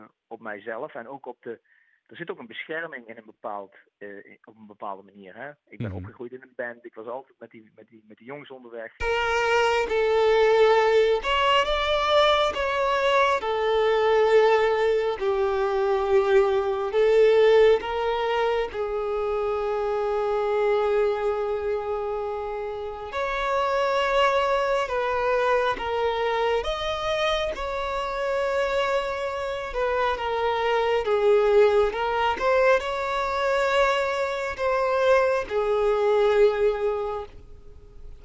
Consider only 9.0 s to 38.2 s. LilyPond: \new Staff \with { instrumentName = "violin" } { \time 4/4 \tempo 4 = 68 ais'4 a'4. cis''8 d''4 | cis''4 a'2 g'4~ | g'4 a'4 ais'4 gis'4~ | gis'1 |
cis''2 b'4 ais'4 | dis''4 cis''2~ cis''8 b'8 | ais'4 gis'4 ais'8 c''8 cis''4~ | cis''4 c''4 gis'2 | }